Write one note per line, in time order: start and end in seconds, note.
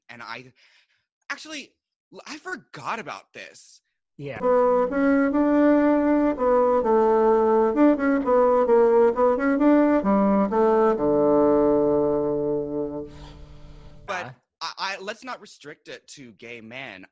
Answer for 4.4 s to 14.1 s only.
4.40 4.86 B3
4.90 5.31 C#4
5.31 6.35 D4
6.37 6.83 B3
6.83 7.73 A3
7.73 7.96 D4
7.96 8.19 C#4
8.24 8.66 B3
8.66 9.12 A#3
9.14 9.36 B3
9.36 9.58 C#4
9.58 10.03 D4
10.03 10.49 G3
10.49 10.96 A3
10.96 13.03 D3